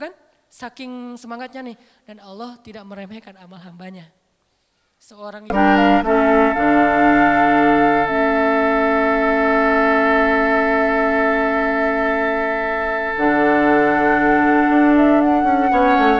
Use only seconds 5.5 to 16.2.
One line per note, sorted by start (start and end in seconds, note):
5.50 6.01 G3
5.50 6.03 D4
5.50 6.03 A#4
5.50 5.77 G5
5.77 6.02 F5
6.02 6.53 A3
6.02 6.55 C#4
6.02 15.71 A4
6.02 6.54 E5
6.54 8.08 D3
6.54 8.05 D4
6.54 8.06 F5
8.05 13.17 A3
8.05 13.13 C#4
8.05 13.15 E5
13.17 14.69 D3
13.17 15.70 D4
13.17 14.95 F#5
14.69 15.43 D4
14.96 15.21 E5
15.21 16.19 F#5
15.43 15.68 C#4
15.70 15.97 B3
15.70 16.19 C#4
15.70 16.19 C#5
15.98 16.19 A3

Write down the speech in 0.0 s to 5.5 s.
kan? Saking semangatnya nih. Dan Allah tidak meremehkan amal hambanya. Seorang